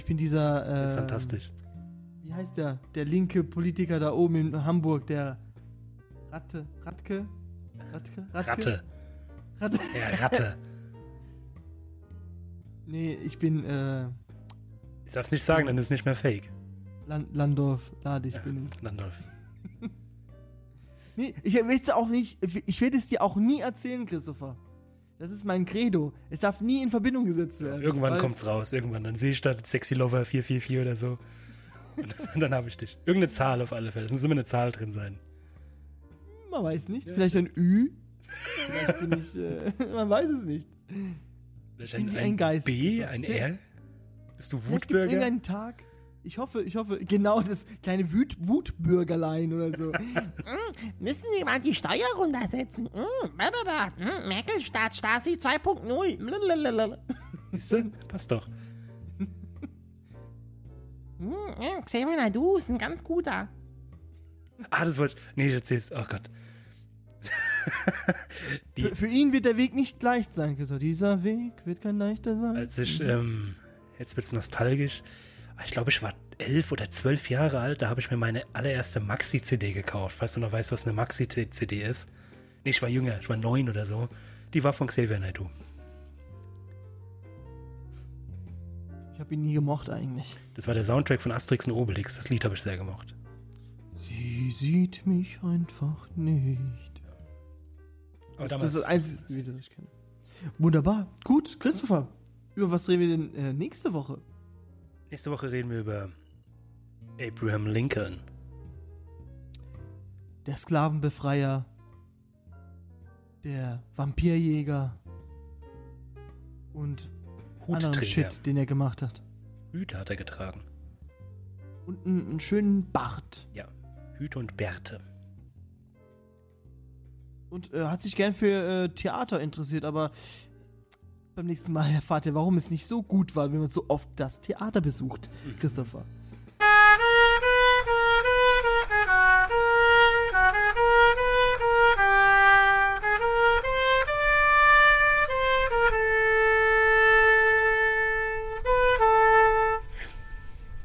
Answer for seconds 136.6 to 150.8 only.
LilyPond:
\new Staff \with { instrumentName = "oboe" } { \time 4/4 \tempo 4 = 145 gis'4 ais'4 b'4 ais'4 | b'4 ais'8 gis'8 fis'4 ais'4~ | ais'4 fis'8 gis'8 ais'4 b'4 | ais'4 g'2~ g'8 gis'8 |
ais'4 c''4 d''2~ | d''4 c''4 ais'8 a'4.~ | a'1~ | a'4 b'4 a'2 | }